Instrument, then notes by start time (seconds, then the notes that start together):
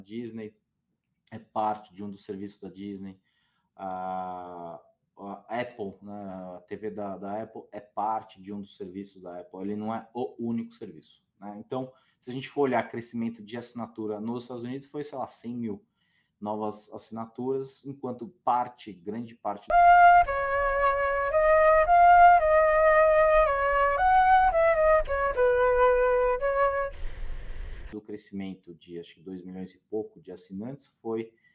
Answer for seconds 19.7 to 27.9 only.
flute
19.70 F5
20.26 C#5
21.31 D#5
21.86 F5
22.39 D#5
23.46 C#5
23.97 F#5
24.51 E5
24.75 D#5
25.07 C#5
25.35 B4
26.39 C#5